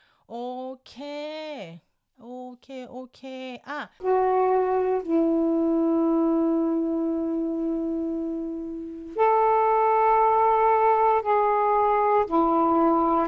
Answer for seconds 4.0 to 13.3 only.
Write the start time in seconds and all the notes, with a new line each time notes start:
4.00 F#4
5.02 E4
9.15 A4
11.22 G#4
12.26 E4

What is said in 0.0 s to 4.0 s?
โอเคโอเค โอเคอะ